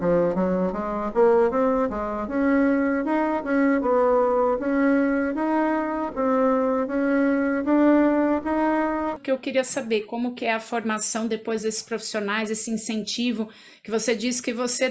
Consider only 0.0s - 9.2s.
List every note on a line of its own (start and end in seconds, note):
0.00 0.35 F3
0.35 0.72 F#3
0.72 1.11 G#3
1.14 1.50 A#3
1.50 1.89 C4
1.90 2.27 G#3
2.27 3.04 C#4
3.05 3.43 D#4
3.43 3.81 C#4
3.81 4.58 B3
4.59 5.35 C#4
5.35 6.12 D#4
6.15 6.87 C4
6.87 7.64 C#4
7.64 8.41 D4
8.44 9.16 D#4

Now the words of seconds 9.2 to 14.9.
que eu queria saber, como que é a formação depois desses profissionais, esse incentivo que você disse que você